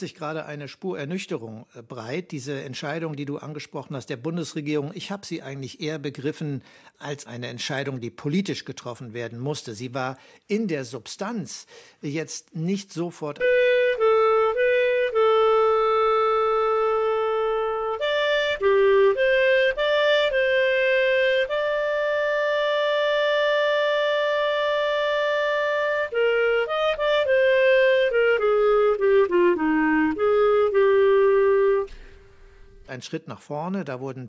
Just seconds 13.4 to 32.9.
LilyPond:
\new Staff \with { instrumentName = "clarinet" } { \time 4/4 \tempo 4 = 104 b'4 a'4 b'4 a'4~ | a'1 | d''4 g'4 c''4 d''4 | c''2 d''2~ |
d''1~ | d''2 ais'4 dis''8 d''8 | c''4. ais'8 gis'4 g'8 f'8 | dis'4 gis'4 g'2 | }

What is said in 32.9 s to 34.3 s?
ein Schritt nach vorne. Da wurden